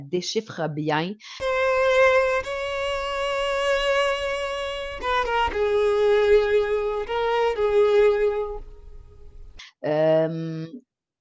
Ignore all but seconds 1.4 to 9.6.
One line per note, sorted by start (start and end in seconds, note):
1.40 2.43 C5
2.43 4.99 C#5
5.01 5.25 B4
5.25 5.50 A#4
5.52 7.06 G#4
7.06 7.55 A#4
7.55 8.57 G#4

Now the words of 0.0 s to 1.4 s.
déchiffres bien,